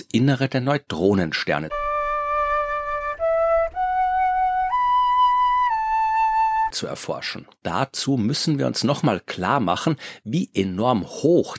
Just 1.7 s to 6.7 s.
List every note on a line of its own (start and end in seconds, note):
1.70 3.16 D5
3.19 3.69 E5
3.73 4.70 F#5
4.70 5.69 B5
5.69 6.69 A5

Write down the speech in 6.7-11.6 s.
zu erforschen. Dazu müssen wir uns nochmal klar machen, wie enorm hoch